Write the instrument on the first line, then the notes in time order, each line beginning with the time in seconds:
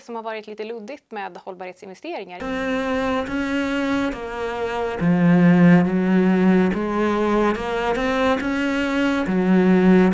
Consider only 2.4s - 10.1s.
cello
2.40 C4
3.27 C#4
4.12 A#3
5.00 F3
5.85 F#3
6.73 G#3
7.55 A#3
7.95 C4
8.40 C#4
9.26 F#3